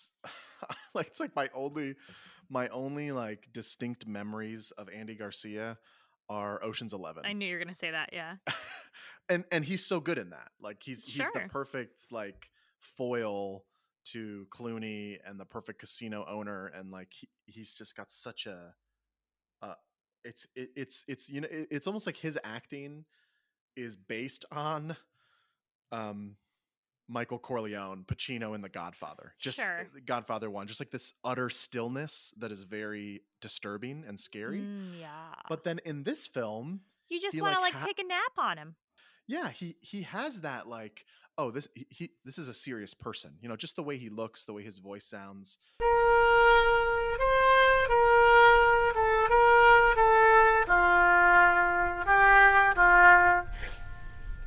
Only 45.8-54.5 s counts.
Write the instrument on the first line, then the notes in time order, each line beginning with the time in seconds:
oboe
45.80 A#4
47.19 C5
47.88 A#4
48.95 A4
49.29 A#4
49.96 A4
50.67 F4
52.05 G4
52.75 F4